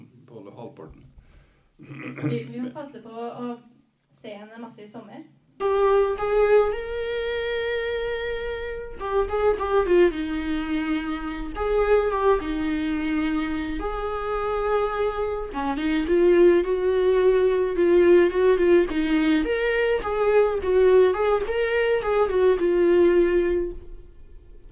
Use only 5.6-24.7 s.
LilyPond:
\new Staff \with { instrumentName = "viola" } { \time 4/4 \tempo 4 = 106 g'4 gis'4 ais'2~ | ais'2 g'8 gis'8 g'8 f'8 | dis'2~ dis'8 gis'4 g'8 | dis'2~ dis'8 gis'4.~ |
gis'4. cis'8 dis'8 f'4 fis'8~ | fis'4. f'4 fis'8 f'8 dis'8~ | dis'8 ais'4 gis'4 fis'4 gis'8 | ais'4 gis'8 fis'8 f'2 | }